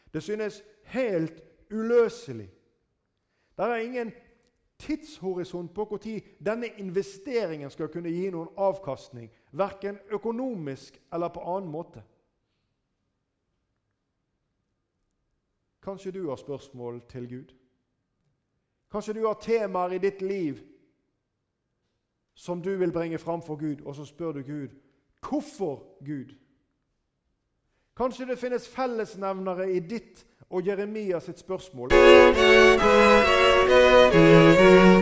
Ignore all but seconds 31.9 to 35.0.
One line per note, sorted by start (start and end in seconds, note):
31.90 32.33 B3
31.90 32.34 F4
31.90 32.33 G#4
31.90 32.33 C#5
32.33 32.77 A3
32.33 32.79 F#4
32.33 32.78 C#5
32.33 32.77 F#5
32.77 33.22 G#3
32.77 33.22 G#4
32.77 33.25 B4
32.77 33.66 E5
33.22 33.66 A#3
33.22 34.11 F#4
33.22 33.67 C#5
33.67 34.12 B3
33.67 34.10 B4
33.67 34.11 D#5
34.10 34.57 E3
34.10 34.57 E4
34.10 34.55 G#4
34.10 34.99 C#5
34.57 35.01 F#3
34.57 35.01 F#4
34.57 35.02 A#4